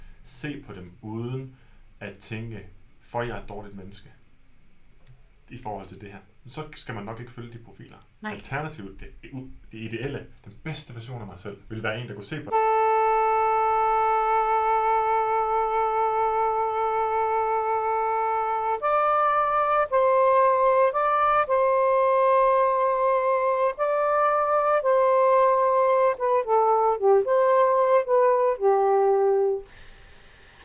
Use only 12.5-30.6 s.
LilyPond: \new Staff \with { instrumentName = "saxophone" } { \time 4/4 \tempo 4 = 112 a'1~ | a'1~ | a'2.~ a'8. d''16~ | d''4.~ d''16 c''2 d''16~ |
d''8. c''2.~ c''16~ | c''4 d''2 c''4~ | c''4. b'8 a'4 g'8 c''8~ | c''4 b'4 g'2 | }